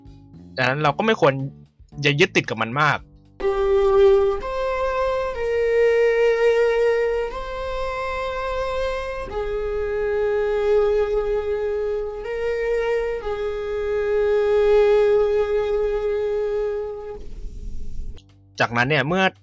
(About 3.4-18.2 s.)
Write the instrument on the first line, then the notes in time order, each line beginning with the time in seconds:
viola
3.40 G4
4.41 C5
5.34 A#4
7.31 C5
9.30 G#4
12.24 A#4
13.21 G#4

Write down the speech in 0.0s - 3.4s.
ดังนั้นเราก็ไม่ควรจะยึดติดกับมันมาก